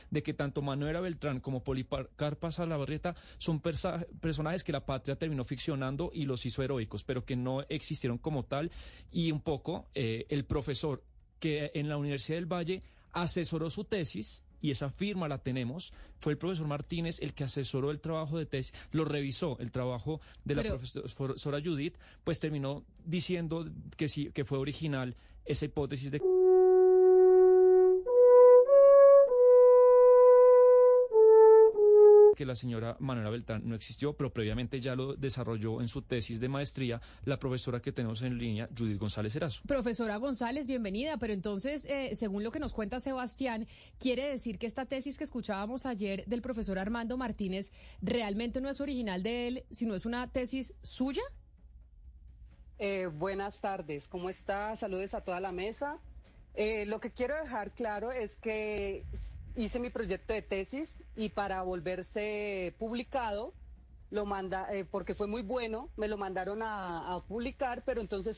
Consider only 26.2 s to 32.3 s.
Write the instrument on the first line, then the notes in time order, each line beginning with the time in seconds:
horn
26.20 F#4
28.05 B4
28.65 C#5
29.27 B4
31.11 A4
31.74 G#4